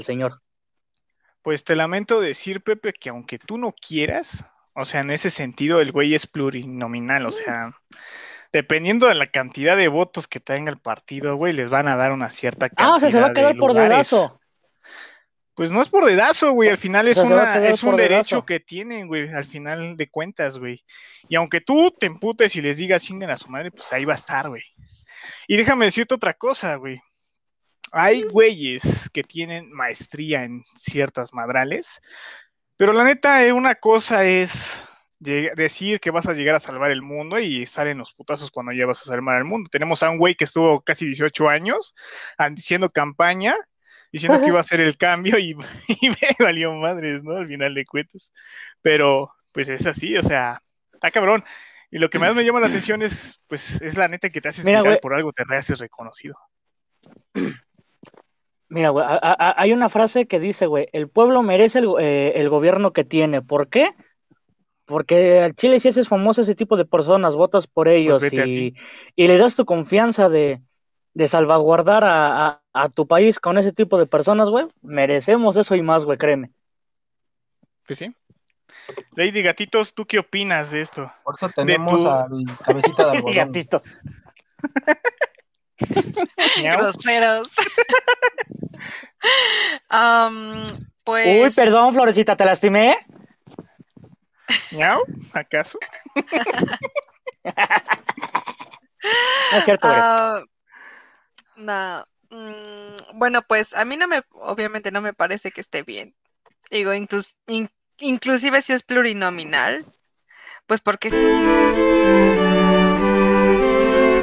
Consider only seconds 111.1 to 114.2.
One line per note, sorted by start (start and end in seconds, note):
111.10 112.03 A3
111.10 111.42 C4
111.10 111.72 E4
111.10 111.42 A4
111.42 111.74 D4
111.42 111.74 B4
111.72 112.35 E4
111.72 112.98 A4
111.72 112.36 C5
112.03 112.33 G3
112.33 112.95 F#3
112.33 113.57 D4
112.33 112.99 D5
112.99 113.60 G3
112.99 113.91 G4
112.99 113.60 B4
113.57 114.22 A3
113.57 114.19 C4
113.57 114.22 C5
113.91 114.22 F#4